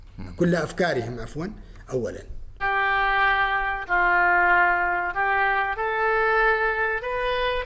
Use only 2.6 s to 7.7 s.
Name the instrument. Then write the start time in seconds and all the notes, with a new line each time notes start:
oboe
2.60 G4
3.87 F4
5.13 G4
5.76 A4
7.02 B4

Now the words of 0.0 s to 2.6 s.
كل أفكارهم عفوا أولا.